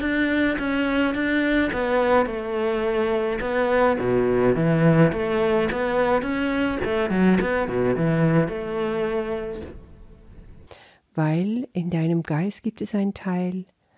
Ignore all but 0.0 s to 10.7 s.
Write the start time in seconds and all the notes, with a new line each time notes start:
0.00 D4
0.58 C#4
1.14 D4
1.72 B3
2.26 A3
3.40 B3
3.99 B2
4.55 E3
5.12 A3
5.71 B3
6.22 C#4
6.84 A3
7.10 F#3
7.40 B3
7.67 B2
7.96 E3
8.48 A3